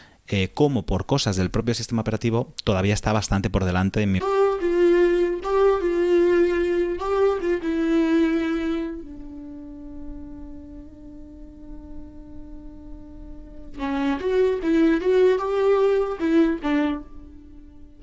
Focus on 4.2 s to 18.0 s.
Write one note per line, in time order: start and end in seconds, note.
4.20 4.59 G4
4.60 5.40 F4
5.43 5.80 G4
5.80 6.98 F4
6.98 7.38 G4
7.41 7.61 F4
7.61 9.01 E4
9.01 13.78 D4
13.78 14.18 C#4
14.19 14.59 F#4
14.62 15.00 E4
15.00 15.38 F#4
15.38 16.18 G4
16.19 16.59 E4
16.62 17.02 D4